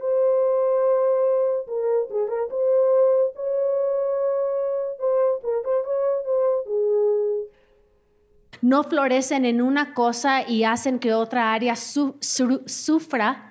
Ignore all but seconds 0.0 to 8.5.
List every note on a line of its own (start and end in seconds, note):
0.00 1.67 C5
1.67 2.09 A#4
2.10 2.28 G#4
2.28 2.49 A#4
2.50 3.33 C5
3.35 4.99 C#5
4.99 5.41 C5
5.43 5.64 A#4
5.64 5.84 C5
5.84 6.24 C#5
6.24 6.65 C5
6.65 7.49 G#4